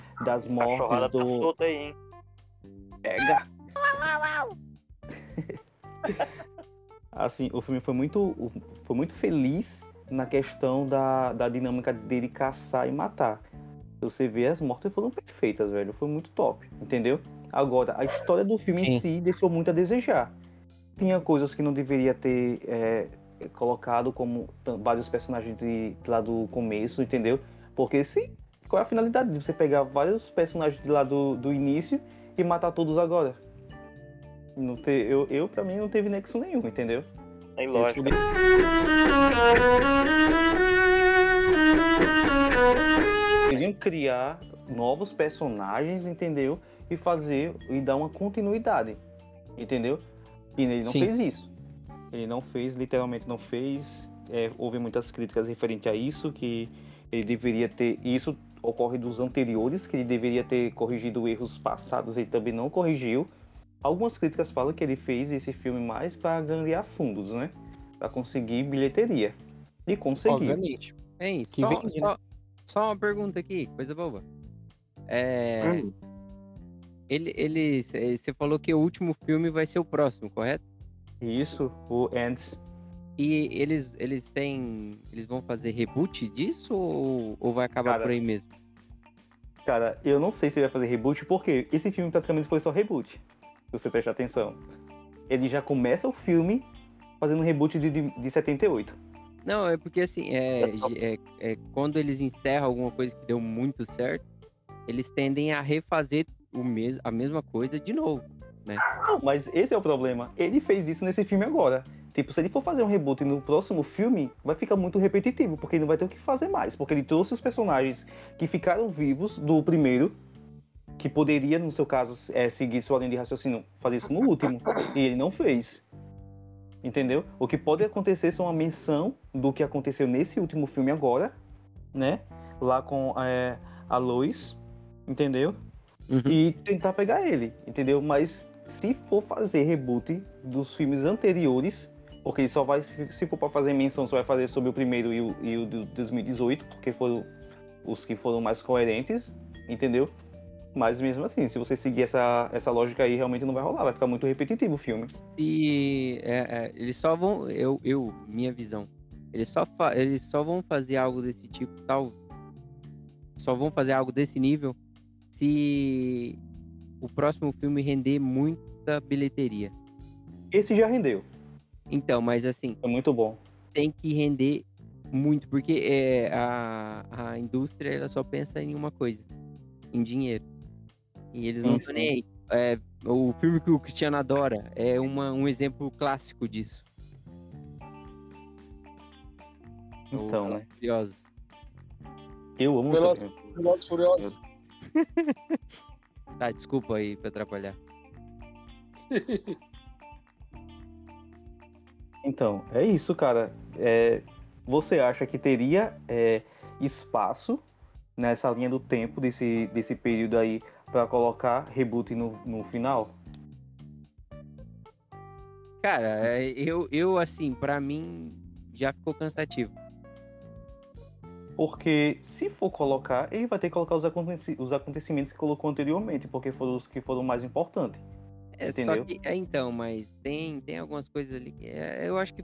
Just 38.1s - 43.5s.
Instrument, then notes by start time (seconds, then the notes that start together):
cello
38.12 G#4
38.35 F#4
38.62 E4
38.86 D#4
39.09 C#4
39.32 A#3
39.57 B3
39.81 C#4
40.06 D#4
40.31 E4
40.55 F#4
41.53 D#4
41.77 E4
42.05 D#4
42.27 C#4
42.54 B3
42.76 D#4
43.01 G#4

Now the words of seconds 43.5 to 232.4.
poderiam criar novos personagens, entendeu? E fazer e dar uma continuidade, entendeu? E ele não Sim. fez isso. Ele não fez, literalmente não fez. É, houve muitas críticas referente a isso, que ele deveria ter. Isso ocorre dos anteriores, que ele deveria ter corrigido erros passados, ele também não corrigiu. Algumas críticas falam que ele fez esse filme mais para ganhar fundos, né? Para conseguir bilheteria. E conseguiu. Obviamente. É isso. Que só, vende, né? Só, uma pergunta aqui, coisa boba. É, Hum. ele, ele, você falou que o último filme vai ser o próximo, correto? Isso, o Ants. E eles, eles têm, eles vão fazer reboot disso ou, ou vai acabar Cara, por aí mesmo? Cara, eu não sei se ele vai fazer reboot, porque esse filme praticamente foi só reboot. Se você prestar atenção. Ele já começa o filme fazendo um reboot de, de, de 78. Não, é porque assim, é, é, é quando eles encerram alguma coisa que deu muito certo, eles tendem a refazer o mes a mesma coisa de novo. Não, mas esse é o problema. Ele fez isso nesse filme agora. Tipo, se ele for fazer um reboot no próximo filme, vai ficar muito repetitivo, porque ele não vai ter o que fazer mais. Porque ele trouxe os personagens que ficaram vivos do primeiro, que poderia, no seu caso, é, seguir sua linha de raciocínio, fazer isso no último. e ele não fez. Entendeu? O que pode acontecer são uma menção do que aconteceu nesse último filme agora, né? Lá com é, a Lois, entendeu? Uhum. e tentar pegar ele, entendeu? Mas se for fazer reboot dos filmes anteriores, porque ele só vai, se for para fazer menção, só vai fazer sobre o primeiro e o, e o do 2018, porque foram os que foram mais coerentes, entendeu? Mas mesmo assim, se você seguir essa, essa lógica aí, realmente não vai rolar, vai ficar muito repetitivo o filme. E é, é, eles só vão, eu, eu, minha visão, eles só, eles só vão fazer algo desse tipo, tal, só vão fazer algo desse nível se o próximo filme render muita bilheteria. Esse já rendeu, Então, mas assim, é muito bom. tem que render muito, porque é, a, a indústria ela só pensa em uma coisa, em dinheiro. E eles não estão nem aí. É, o filme que o Cristiano adora é uma, um exemplo clássico disso. O Então, né? Furiosos. Eu amo Velozes- Furiosos. Tá, desculpa aí pra atrapalhar. Então, é isso, cara. É, você acha que teria é, espaço nessa linha do tempo desse, desse período aí pra colocar reboot no, no final? Cara, é, eu, eu assim, pra mim, já ficou cansativo. Porque se for colocar, ele vai ter que colocar os, aconteci- os acontecimentos que colocou anteriormente, porque foram os que foram mais importantes. É Entendeu? só que, é então, mas tem, tem algumas coisas ali que é, eu acho que